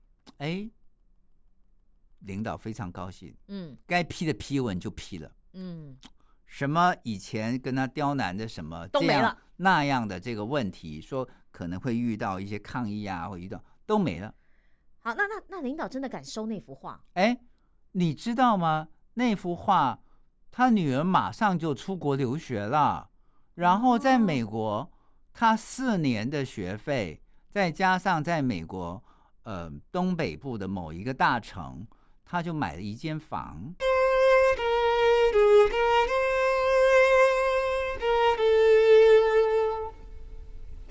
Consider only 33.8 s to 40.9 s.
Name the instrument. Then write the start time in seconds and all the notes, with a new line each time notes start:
violin
33.80 C5
34.57 A#4
35.32 G#4
35.71 A#4
36.07 C5
38.00 A#4
38.37 A4